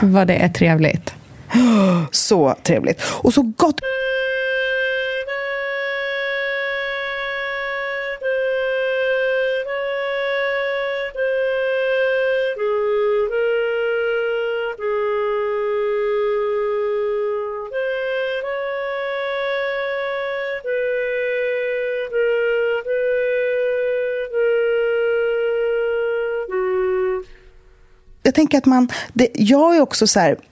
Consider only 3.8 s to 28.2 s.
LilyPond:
\new Staff \with { instrumentName = "clarinet" } { \time 4/4 \tempo 4 = 82 c''2 cis''2~ | cis''2 c''2 | cis''2 c''2 | gis'4 ais'2 gis'4~ |
gis'2. c''4 | cis''2. b'4~ | b'4 ais'4 b'2 | ais'2. fis'4 | }